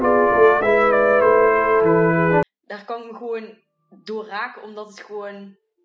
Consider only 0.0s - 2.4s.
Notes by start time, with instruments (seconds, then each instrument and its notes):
0.00 tuba B3, trombone F4, horn G#4, trumpet D5
0.31 tuba A3, horn A4
0.61 tuba G#3, trombone E4, horn B4, trumpet E5
0.91 trumpet D5
1.21 tuba A3, trumpet C5
1.54 horn A4
1.82 tuba E3, trumpet B4
2.15 horn G#4
2.30 trombone D4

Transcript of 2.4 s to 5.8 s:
Daar kan ik me gewoon door raken, omdat het gewoon...